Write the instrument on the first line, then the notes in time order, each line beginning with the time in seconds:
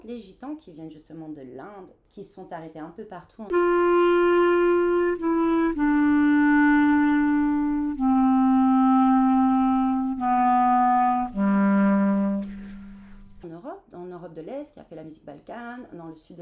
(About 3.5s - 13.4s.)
clarinet
3.50 F4
5.18 E4
5.75 D4
7.95 C4
10.17 B3
11.32 G3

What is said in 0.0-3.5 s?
Les gitans qui viennent justement de l'Inde, qui se sont arrêtés un peu partout en